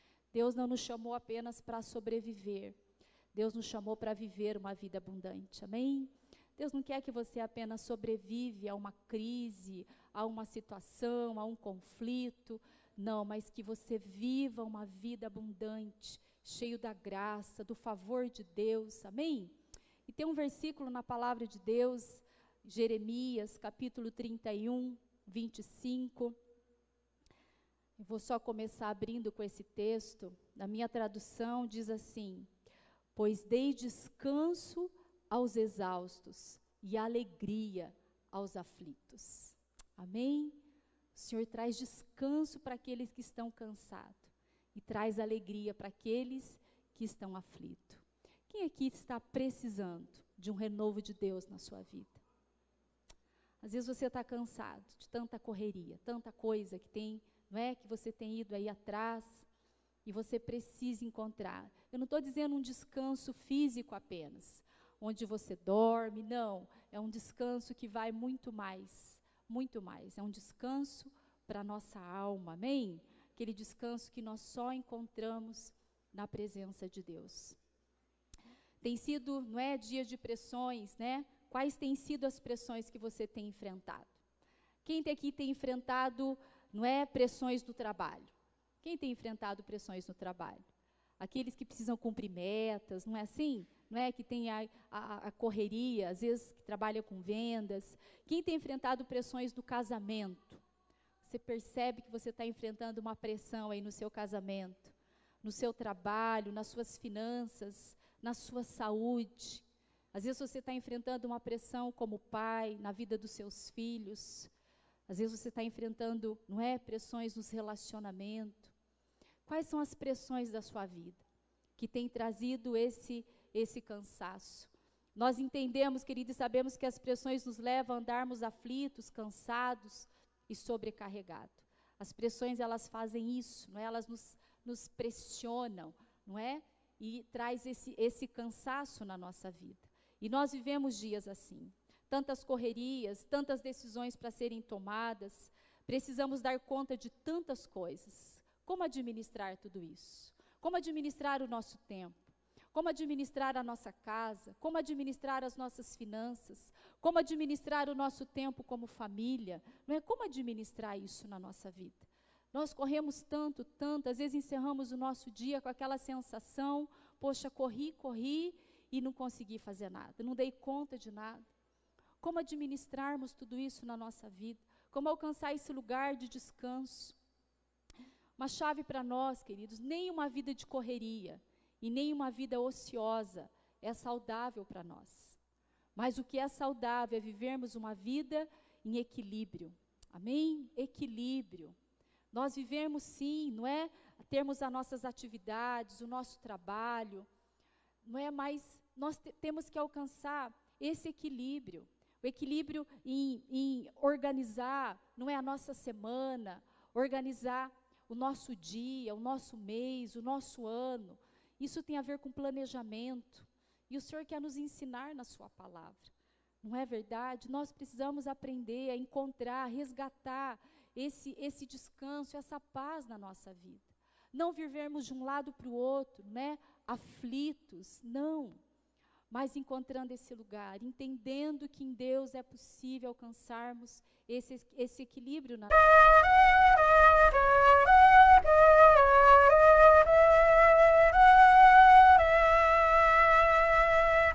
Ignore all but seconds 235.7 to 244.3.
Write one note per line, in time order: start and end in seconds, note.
235.70 236.23 D#5
236.23 236.76 F#5
236.76 237.30 D#5
237.32 237.85 C#5
237.85 238.39 F#5
238.44 238.96 D#5
238.96 239.49 C#5
239.49 240.03 D#5
240.05 241.12 E5
241.12 242.17 F#5
242.17 244.34 E5